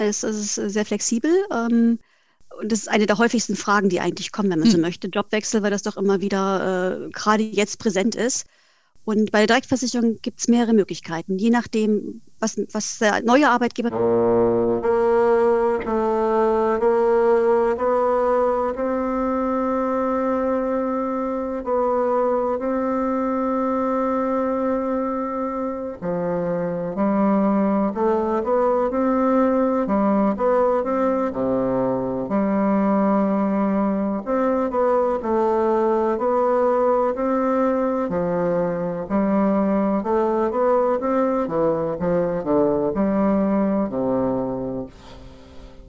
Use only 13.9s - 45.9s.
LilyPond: \new Staff \with { instrumentName = "bassoon" } { \time 4/4 \tempo 4 = 62 ais,4 ais4 a4 ais4 | b4 c'2. | b4 c'2.~ | c'8 f4 g4 a8 b8 c'8~ |
c'8 g8 b8 c'8 c4 g4~ | g4 c'8 b8 a4 b4 | c'4 f4 g4 a8 b8 | c'8 e8 f8 d8 g4 c4 | }